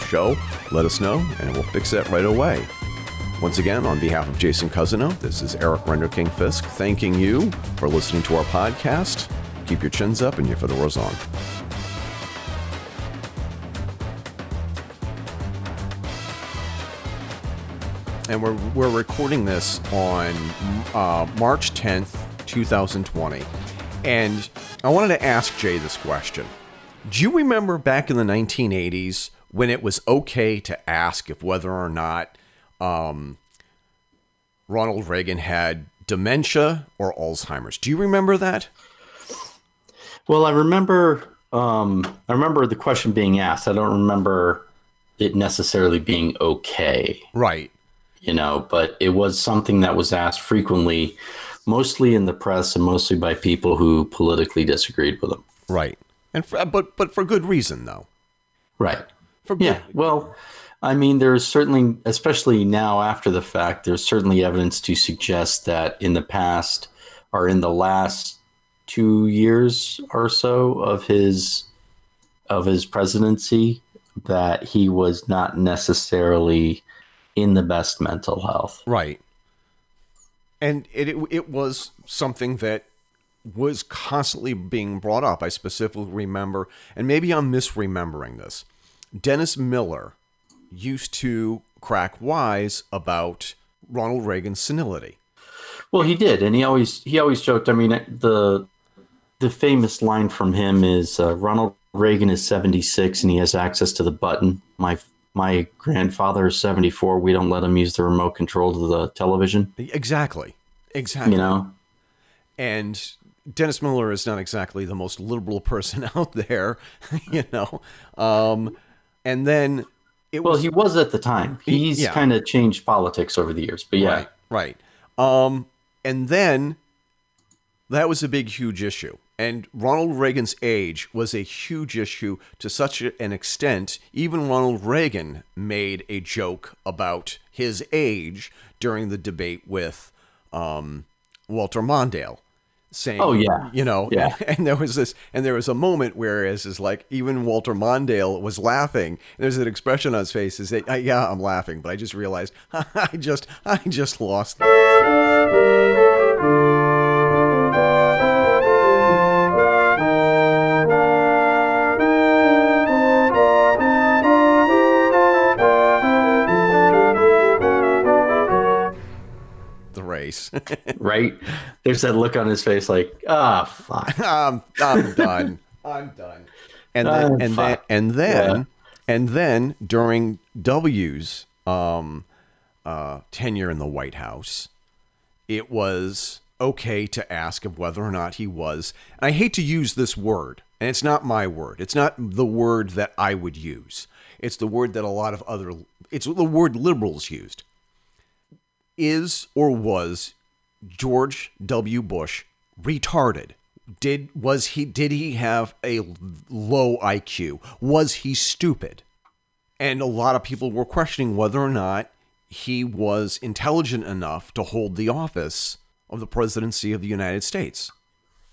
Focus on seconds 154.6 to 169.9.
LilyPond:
<<
  \new Staff \with { instrumentName = "trumpet" } { \time 4/4 \tempo 4 = 134 e''4 f''4 e''2 | d''2. g''4~ | g''4 a''2 f''4 | g''2 f''2~ |
f''8 g''2 a''4 ais''8~ | ais''8 a''4 ais''2 a''8~ | a''8 g''2 a''4 f''8 | e''4 fis''8 e''8 d''4 cis''4 | }
  \new Staff \with { instrumentName = "horn" } { \time 4/4 cis''4 d''2 cis''4 | a'2. d''4 | c''2. d''4 | ais'1~ |
ais'2~ ais'8 c''4 d''8~ | d''8 dis''4 d''4 c''4.~ | c''8 d''4 c''8 ais'8 a'4.~ | a'8 g'8 fis'4. gis'8 ais'4 | }
  \new Staff \with { instrumentName = "trombone" } { \time 4/4 a'2 ais'4 a'8 g'8 | f'1 | e'4 f'2. | dis'2 d'2~ |
d'8 dis'2. f'8~ | f'8 dis'4 f'4 g'4 f'8 | e'8 f'4 e'4. d'4 | e'4 cis'4 d'8 e'8 fis'4 | }
  \new Staff \with { instrumentName = "tuba" } { \time 4/4 a4 d'4 g4 a4 | d2 d'8 c'8 b4 | c'8 ais8 a8 g8 f4 ais4 | dis2 ais2~ |
ais8 dis'4 d'4 c'4 ais8~ | ais8 c'4 d'4 e'4 f'8~ | f'8 ais4 c'4 f4 g8 | a4 ais4 b4 fis4 | }
>>